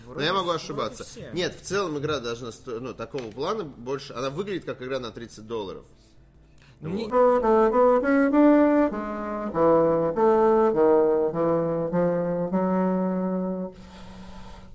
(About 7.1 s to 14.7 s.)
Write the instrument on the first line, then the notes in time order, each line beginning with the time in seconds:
bassoon
7.10 B3
7.41 A3
7.70 B3
8.01 C#4
8.31 D4
8.91 G#3
9.52 E3
10.15 A3
10.72 D#3
11.32 E3
11.90 F3
12.51 F#3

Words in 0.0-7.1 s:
Но Вроде- я могу ошибаться. Нет, в целом игра должна ну, такого плана больше. Она выглядит как игра на 30 долларов. Не, Вот.